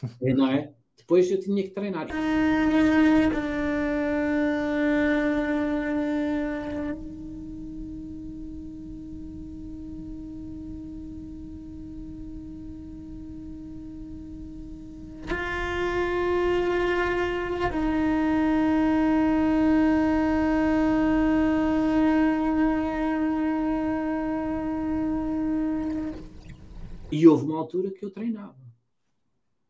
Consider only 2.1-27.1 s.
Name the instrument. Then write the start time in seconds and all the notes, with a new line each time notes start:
cello
2.10 D#4
3.33 D4
6.91 D#4
15.31 F4
17.71 D#4